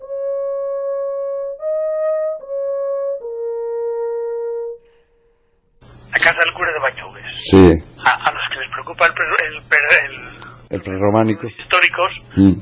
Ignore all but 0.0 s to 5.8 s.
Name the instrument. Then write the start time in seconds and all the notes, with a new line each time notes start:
horn
0.00 C#5
1.59 D#5
2.40 C#5
3.20 A#4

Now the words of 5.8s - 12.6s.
la casa del cura de Bañugues, Sí, a, a los que les preocupa el, el, el el prerrománico. históricos, Mm.